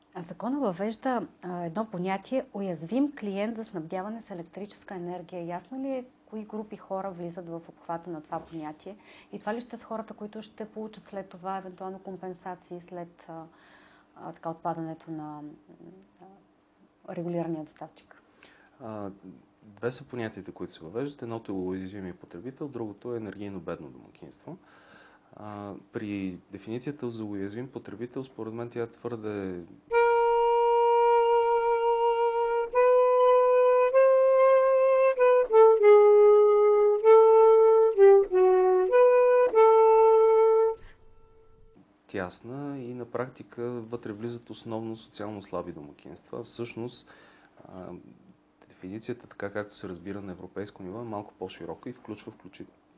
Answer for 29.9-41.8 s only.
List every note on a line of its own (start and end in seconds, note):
29.90 32.68 A#4
32.73 33.91 B4
33.91 35.15 C5
35.15 35.46 B4
35.49 35.79 A4
35.79 37.01 G#4
37.01 37.94 A4
37.94 38.25 G4
38.30 38.89 F#4
38.89 39.51 B4
39.52 40.76 A4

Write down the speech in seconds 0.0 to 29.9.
Закона въвежда а, едно понятие уязвим клиент за снабдяване с електрическа енергия. Ясно ли е кои групи хора влизат в обхвата на това понятие? И това ли ще са хората, които ще получат след това евентуално компенсации след а, а, така отпадането на регулирания доставчик? Две са понятията, които се въвеждат. Едното е уязвимия потребител, другото е енергийно бедно домакинство. А, при дефиницията за уязвим потребител, според мен тя е твърде